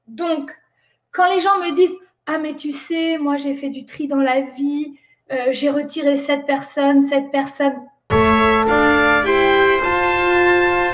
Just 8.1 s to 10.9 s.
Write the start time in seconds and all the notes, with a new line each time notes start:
8.10 A3 A4 C#5 E5
8.67 D4 D5 F5
9.23 E4 G4 C5 G5
9.82 F4 A5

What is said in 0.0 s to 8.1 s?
Donc, quand les gens me disent Ah, mais tu sais, moi j'ai fait du tri dans la vie, euh, j'ai retiré cette personne, cette personne.